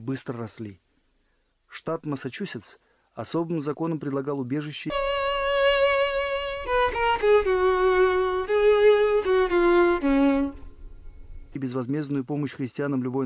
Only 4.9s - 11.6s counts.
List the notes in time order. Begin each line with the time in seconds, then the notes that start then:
4.90 C#5
6.66 B4
6.93 A#4
7.20 G#4
7.45 F#4
8.46 G#4
9.24 F#4
9.49 F4
10.01 C#4